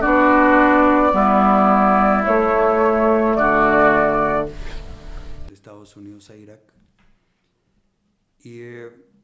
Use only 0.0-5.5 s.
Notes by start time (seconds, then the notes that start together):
0.00 B3 D4 F#4 D5
1.11 G3 B3 E4
2.24 A3 C#5
3.34 D3 F#4 D5